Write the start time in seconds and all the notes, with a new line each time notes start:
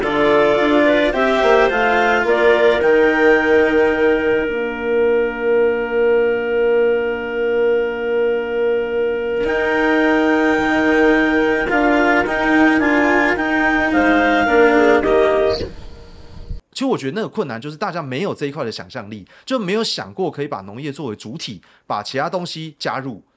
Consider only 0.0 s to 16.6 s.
0.00 D3 F4 A4 D5
0.59 D4
0.84 B4
1.11 C4 G4 C5 E5
1.42 A#3
1.69 A3 F4 F5
2.23 A#3 A#4 D5
2.81 D#3 D#4 G5
4.44 A#3 D4 F5
9.44 D#4 G5
10.57 D#3
11.69 D4 F4 F5
12.24 D#4 G5
12.78 D4 F4 G#5
13.36 D#4 G5
13.92 G#3 C5 F5
14.45 A#3 D4 A#4
14.75 G#4
15.01 D#3 A#3 G4 D#5